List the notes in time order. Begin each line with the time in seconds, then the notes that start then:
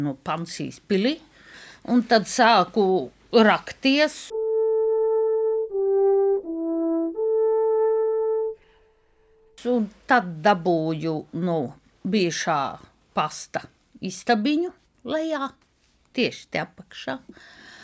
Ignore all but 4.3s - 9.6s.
4.30 A4
5.70 G4
6.43 E4
7.14 A4